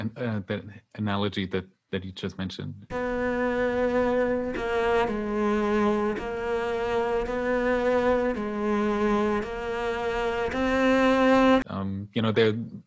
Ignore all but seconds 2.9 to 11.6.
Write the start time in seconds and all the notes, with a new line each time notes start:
2.90 B3
4.56 A#3
5.08 G#3
6.18 A#3
7.26 B3
8.35 G#3
9.42 A#3
10.52 C4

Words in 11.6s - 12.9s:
Um, you know, there